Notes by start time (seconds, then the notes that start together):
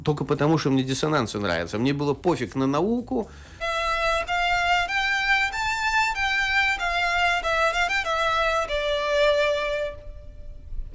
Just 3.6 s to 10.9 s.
3.60 E5
4.27 F5
4.88 G5
5.52 A5
6.14 G5
6.79 F5
7.43 E5
7.73 F5
7.88 G5
8.04 E5
8.68 D5